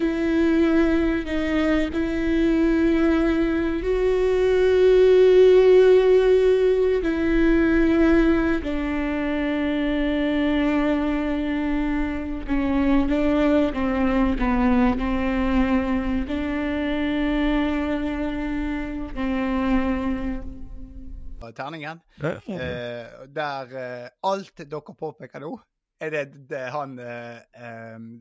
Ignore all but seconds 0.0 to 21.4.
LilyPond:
\new Staff \with { instrumentName = "viola" } { \time 4/4 \tempo 4 = 94 e'2 dis'4 e'4~ | e'2 fis'2~ | fis'2. e'4~ | e'4. d'2~ d'8~ |
d'2.~ d'8 cis'8~ | cis'8 d'4 c'4 b4 c'8~ | c'4. d'2~ d'8~ | d'2 c'2 | }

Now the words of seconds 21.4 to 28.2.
terningen. Eh, der eh, alt dere påpeker nå, er det, det han eh, eh,